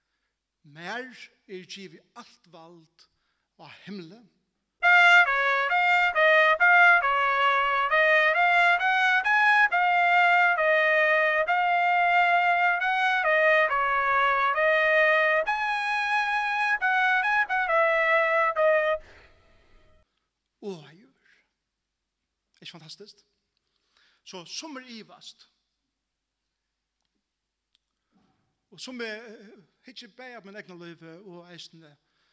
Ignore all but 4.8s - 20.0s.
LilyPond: \new Staff \with { instrumentName = "trumpet" } { \time 4/4 \tempo 4 = 135 f''4 cis''4 f''4 dis''4 | f''4 cis''2 dis''4 | f''4 fis''4 gis''4 f''4~ | f''4 dis''2 f''4~ |
f''2 fis''4 dis''4 | cis''2 dis''2 | gis''2. fis''4 | gis''8 fis''8 e''2 dis''4 | }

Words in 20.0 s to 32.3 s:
og av jord. Er ikke fantastisk? Så som er ivast, og som er ikke bare min egna liv og eisende,